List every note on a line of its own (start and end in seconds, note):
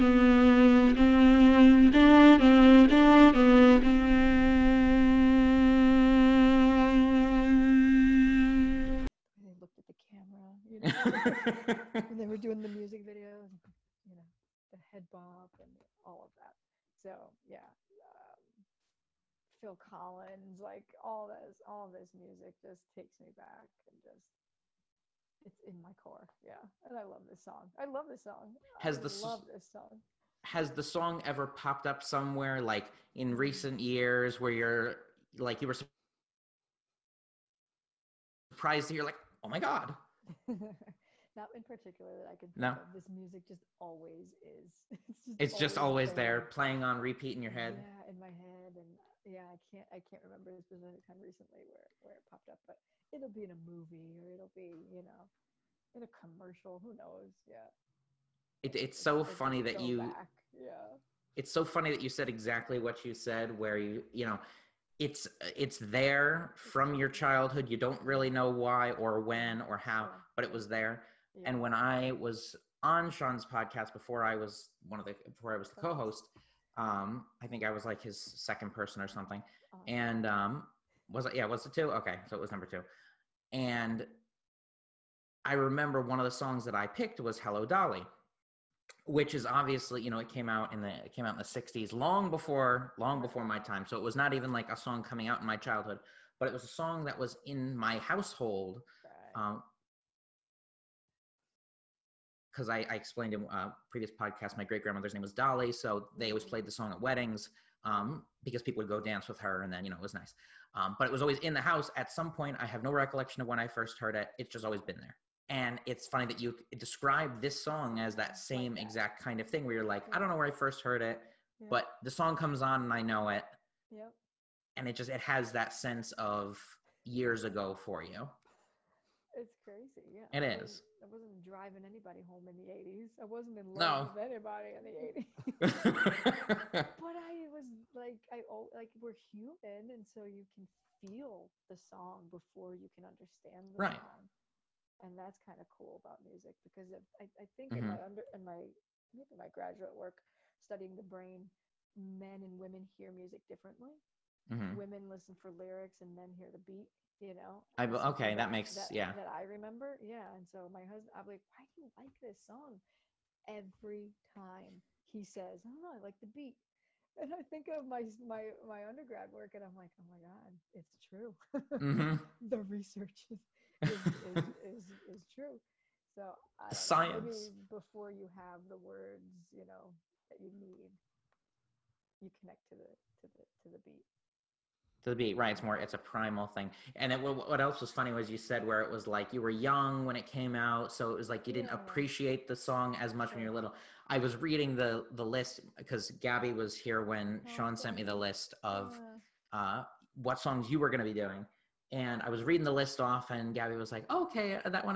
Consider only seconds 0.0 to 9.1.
0.00 0.95 B3
0.95 1.90 C4
1.93 2.39 D4
2.39 2.87 C4
2.90 3.33 D4
3.33 3.81 B3
3.82 9.06 C4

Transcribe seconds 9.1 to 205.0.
the way they looked at the camera, you know, when they were doing the music videos, you know, the head bob and all of that. So, yeah. Um, Phil Collins, like all this, all this music just takes me back and just it's in my core. Yeah. And I love this song. I love this song. Has I the love this song. Has the song ever popped up somewhere like in recent years where you're like you were surprised to hear like, oh my god? Not in particular that I think No. of. This music just always is. It's just, It's just always there, playing on repeat in your head. Yeah, in my head, and yeah, I can't I can't remember this. specific time recently where where it popped up, but it'll be in a movie or it'll be you know in a commercial. Who knows? Yeah. It, it's so funny that you back. Yeah. it's so funny that you said exactly what you said where you you know it's it's there from your childhood. You don't really know why or when or how but it was there. Yeah. and when i was on sean's podcast before i was one of the before i was the co-host um i think i was like his second person or something. Um, and um was it yeah was it two? Okay so it was number two. And i remember one of the songs that i picked was hello dolly which is obviously you know it came out in the it came out in the 60s long before long before my time. So it was not even like a song coming out in my childhood but it was a song that was in my household right. um because I, I explained in a previous podcast my great grandmother's name was dolly so they always played the song at weddings um, because people would go dance with her and then you know it was nice. Um, but it was always in the house. At some point i have no recollection of when i first heard it. It's just always been there and it's funny that you describe this song as that same that. exact kind of thing where you're like i don't know where i first heard it Yeah. but the song comes on and i know it Yep. and it just it has that sense of years ago for you It's crazy. Yeah. It I is. I wasn't driving anybody home in the 80s. I wasn't in No. love with anybody in the 80s. but I was like, I like we're human, and so you can feel the song before you can understand the Right. song, and that's kind of cool about music because of, I, I think in my Mm-hmm. under in my maybe my graduate work studying the brain, men and women hear music differently. Mhm. Women listen for lyrics, and men hear the beat. You know. I and be- something okay, that makes- that, yeah. That I remember, yeah. And so my husband, I'm like, why do you like this song? Every time he says, I don't know, I like the beat. And I think of my my my undergrad work, and I'm like, oh my god, it's true. Mhm. the research is is, is, is, is true. So I science. before you have the words, you know, that you need, you connect to the to the to the beat. to the beat right it's more it's a primal thing and it, what what else was funny was you said where it was like you were young when it came out so it was like you didn't Yeah. appreciate the song as much when you're Sure. little i was reading the the list because gabby was here when Oh, sean sent me the list of Uh, uh what songs you were going to be doing and i was reading the list off and gabby was like oh, okay that one